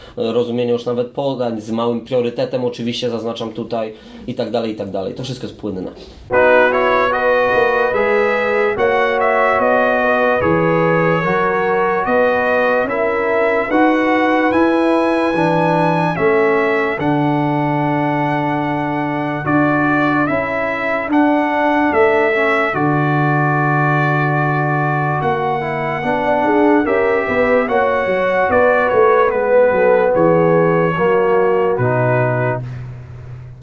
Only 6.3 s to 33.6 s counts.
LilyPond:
<<
  \new Staff \with { instrumentName = "trumpet" } { \time 4/4 \tempo 4 = 73 b'8 cis''8 dis''4 e''4 fis''8 e''8 | dis''4 cis''2 dis''4 | e''4 fis''4 gis''2 | e''4 fis''2. |
d''4 e''4 fis''4 e''4 | d''2. fis''4~ | fis''4 e''4 fis''4 d''8 cis''8 | b'4 cis''2 b'4 | }
  \new Staff \with { instrumentName = "horn" } { \time 4/4 fis'4 b'2 cis''4~ | cis''8 b'4. ais'4 b'4 | ais'4 b'2. | a'1~ |
a'1~ | a'1~ | a'16 d''16 gis'8 ais'8 b'8 cis''4 b'4~ | b'8 a'8 gis'4 fis'2 | }
  \new Staff \with { instrumentName = "trombone" } { \time 4/4 dis'8 e'8 fis'4 gis'4 fis'4~ | fis'4 gis'4 fis'2 | e'4 fis'4 e'4 d'4 | cis'4 d'2. |
fis'4 e'4 d'4. cis'8 | fis'2.~ fis'8 e'8 | d'4 g'4 fis'2 | b2 ais4 dis'4 | }
  \new Staff \with { instrumentName = "tuba" } { \time 4/4 b4. ais8 gis4 ais4 | b4 e4 fis4 b4 | cis'4 dis'4 e'4 e4 | a4 d2. |
d'4 cis'4 d'4 a4 | d2. ais4 | b8 d'8 cis'8 b8 ais8 fis8 b8 a8 | gis8 fis8 e4 fis4 b,4 | }
>>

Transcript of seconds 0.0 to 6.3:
e, rozumienia już nawet podań z małym priorytetem oczywiście zaznaczam tutaj i tak dalej, i tak dalej. To wszystko jest płynne.